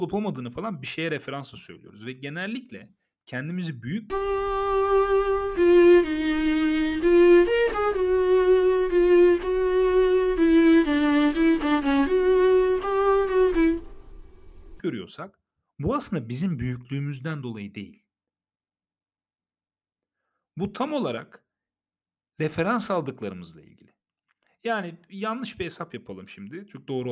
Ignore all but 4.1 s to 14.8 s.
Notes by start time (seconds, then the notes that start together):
4.10 G4
5.57 F4
6.03 D#4
7.02 F4
7.47 A#4
7.73 G#4
7.94 F#4
8.89 F4
9.42 F#4
10.37 E4
10.85 D4
11.34 E4
11.62 D4
11.82 C#4
12.06 F#4
12.82 G4
13.28 F#4
13.54 E4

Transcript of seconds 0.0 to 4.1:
olup olmadığını falan bir şeye referansla söylüyoruz ve genellikle kendimizi büyük